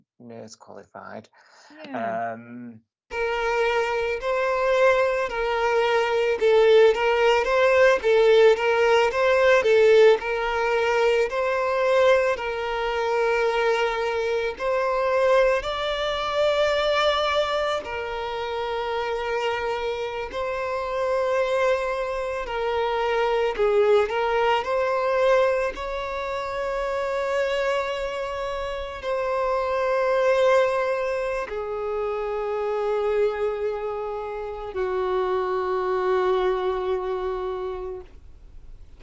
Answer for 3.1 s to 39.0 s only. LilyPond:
\new Staff \with { instrumentName = "violin" } { \time 4/4 \tempo 4 = 55 ais'4 c''4 ais'4 a'8 ais'8 | c''8 a'8 ais'8 c''8 a'8 ais'4 c''8~ | c''8 ais'2 c''4 d''8~ | d''4. ais'2~ ais'16 c''16~ |
c''4.~ c''16 ais'4 gis'8 ais'8 c''16~ | c''8. cis''2. c''16~ | c''2 gis'2~ | gis'4 fis'2. | }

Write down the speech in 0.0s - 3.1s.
nurse qualified. Yeah. Um,